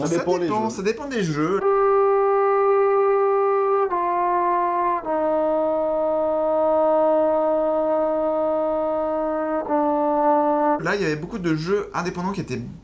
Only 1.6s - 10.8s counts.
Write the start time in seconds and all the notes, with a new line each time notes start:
1.60 G4
3.90 F4
5.04 D#4
9.67 D4